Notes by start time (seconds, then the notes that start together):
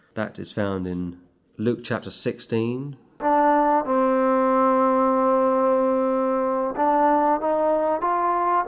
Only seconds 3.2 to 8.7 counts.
3.20 D4
3.84 C4
6.76 D4
7.40 D#4
8.00 F4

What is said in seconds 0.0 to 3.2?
That is found in Luke chapter 16.